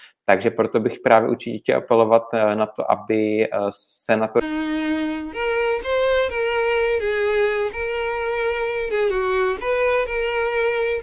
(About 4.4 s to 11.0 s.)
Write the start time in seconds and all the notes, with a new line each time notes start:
4.40 D#4
5.33 A#4
5.83 C5
6.29 A#4
7.00 G#4
7.72 A#4
8.90 G#4
9.09 F#4
9.61 B4
10.06 A#4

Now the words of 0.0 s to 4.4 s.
Takže proto bych právě určitě chtěl apelovat eh, na to, aby eh, se na to